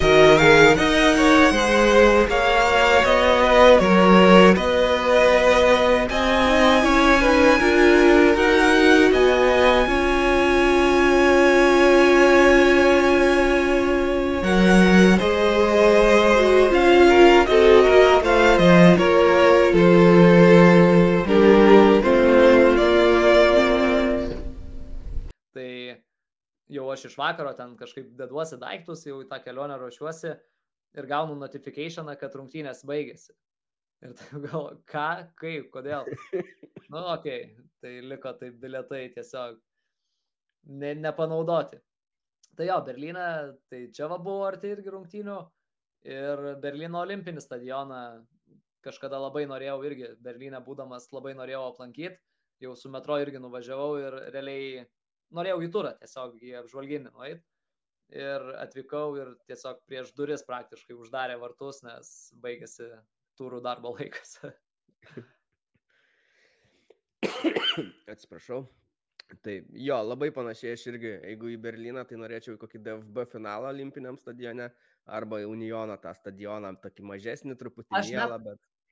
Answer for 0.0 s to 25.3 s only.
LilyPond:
<<
  \new Staff \with { instrumentName = "violin" } { \time 4/4 \tempo 4 = 79 dis''8 f''8 fis''2 f''4 | dis''4 cis''4 dis''2 | gis''2. fis''4 | gis''1~ |
gis''2. fis''4 | dis''2 f''4 dis''4 | f''8 dis''8 cis''4 c''2 | ais'4 c''4 d''2 | }
  \new Staff \with { instrumentName = "violin" } { \time 4/4 ais'4 dis''8 cis''8 c''4 cis''4~ | cis''8 b'8 ais'4 b'2 | dis''4 cis''8 b'8 ais'2 | dis''4 cis''2.~ |
cis''1 | c''2~ c''8 ais'8 a'8 ais'8 | c''4 ais'4 a'2 | g'4 f'2. | }
  \new Staff \with { instrumentName = "viola" } { \time 4/4 fis'8 gis'8 ais'4 gis'4. fis'8~ | fis'1~ | fis'8 dis'8 e'8 dis'8 f'4 fis'4~ | fis'4 f'2.~ |
f'2. ais'4 | gis'4. fis'8 f'4 fis'4 | f'1 | d'4 c'4 ais4 c'4 | }
  \new Staff \with { instrumentName = "cello" } { \time 4/4 dis4 dis'4 gis4 ais4 | b4 fis4 b2 | c'4 cis'4 d'4 dis'4 | b4 cis'2.~ |
cis'2. fis4 | gis2 cis'4 c'8 ais8 | a8 f8 ais4 f2 | g4 a4 ais2 | }
>>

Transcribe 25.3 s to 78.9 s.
Tai jau aš iš vakaro ten kažkaip deduosi daiktus, jau į tą kelionę ruošiuosi ir gaunu notifikationą, kad rungtynės baigėsi. Ir tai gal, ką, kaip, kodėl. Nu, okei, okay. tai liko taip biletai tiesiog ne, nepanaudoti. Tai jo, Berlyne, tai čia va buvo arti irgi rungtynių ir Berlyno olimpinį stadioną kažkada labai norėjau irgi, Berlyne būdamas labai norėjau aplankyti, jau su metro irgi nuvažiavau ir realiai norėjau į turą tiesiog į apžvalginį nueit. Ir atvykau ir tiesiog prieš duris praktiškai uždarė vartus, nes baigėsi turų darbo laikas. Atsiprašau. Tai jo, labai panašiai aš irgi, jeigu į Berliną, tai norėčiau kokį DFB finalą olimpiniam stadione arba Unioną tą stadioną, tokį mažesnį truputį mielą, bet